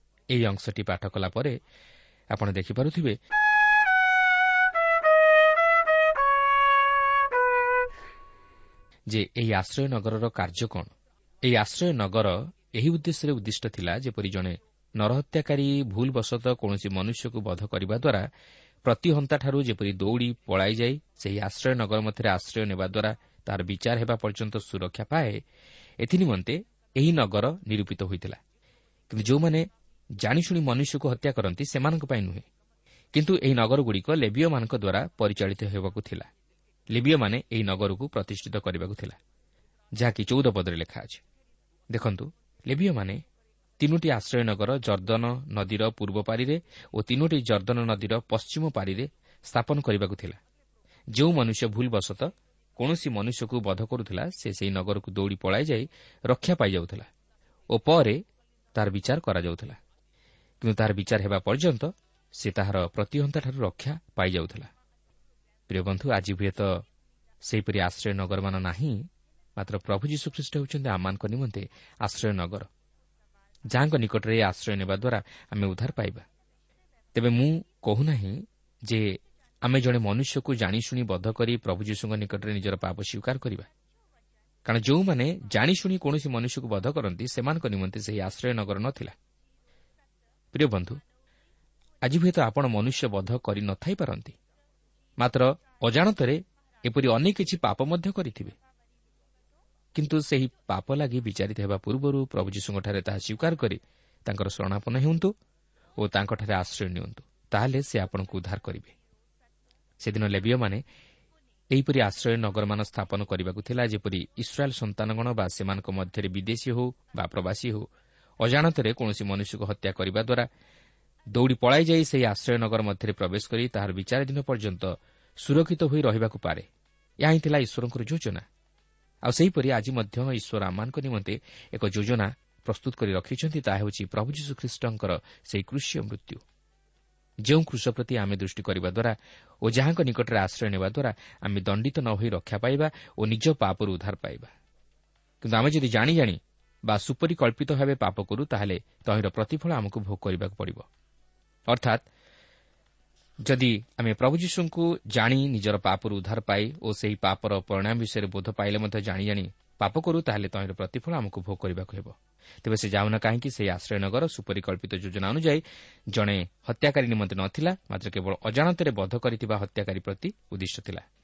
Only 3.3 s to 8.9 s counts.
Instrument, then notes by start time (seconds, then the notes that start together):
trumpet
3.30 G#5
3.85 F#5
4.73 E5
5.02 D#5
5.55 E5
5.86 D#5
6.16 C#5
7.31 B4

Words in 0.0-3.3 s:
ଏହି ଅଂଶଟି ପାଠ କଲା ପରେ ଆପଣ ଦେଖିପାରୁଥିବେ